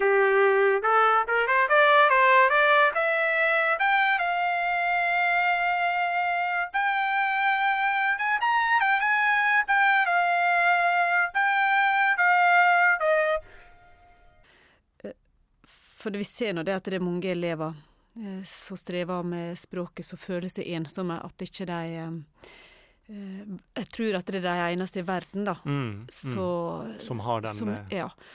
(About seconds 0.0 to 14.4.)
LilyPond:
\new Staff \with { instrumentName = "trumpet" } { \time 4/4 \tempo 4 = 143 g'2 a'4 ais'8 c''8 | d''4 c''4 d''4 e''4~ | e''4 g''4 f''2~ | f''1 |
g''2.~ g''8 gis''8 | ais''4 g''8 gis''4. g''4 | f''2. g''4~ | g''4 f''2 dis''4 | }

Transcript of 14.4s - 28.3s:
Eh, For vi ser nå det at det er mange elever eh, som strever med språket, som føler seg ensomme, at ikke de eh, Jeg tror at det er de eneste i verden, da. Mm. Så, Mm. Som har den som, ja.